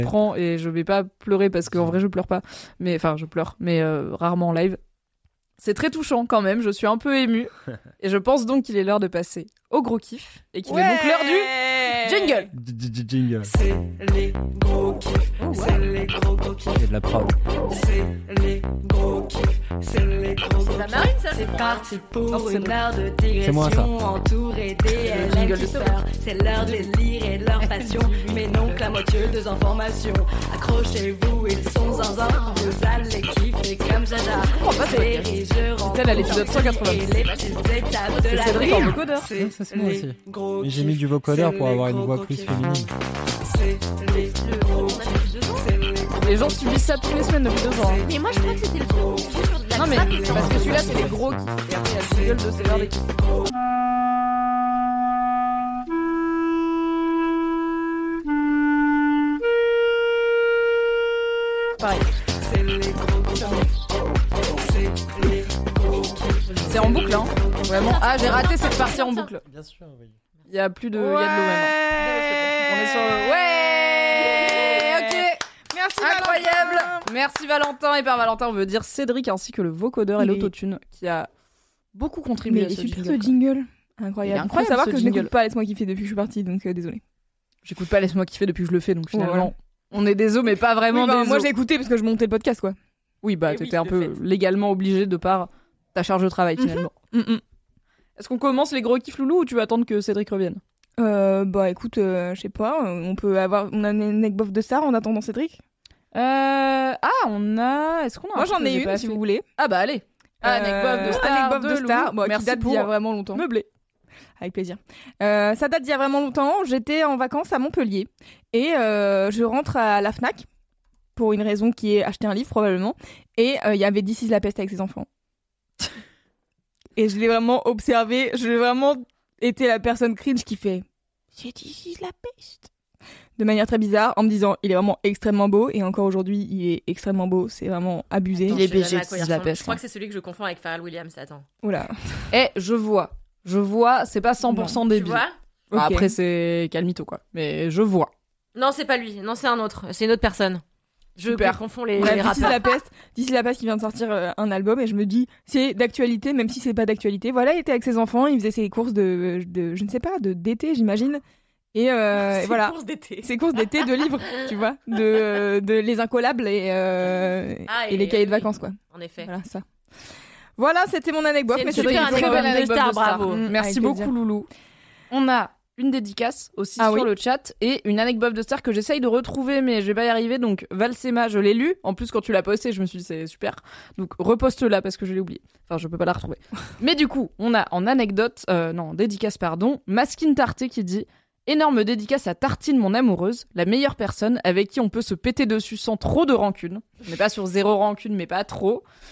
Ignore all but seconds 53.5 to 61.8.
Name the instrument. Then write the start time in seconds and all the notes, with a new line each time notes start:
clarinet
53.50 B3
55.86 E4
58.23 D4
59.40 A#4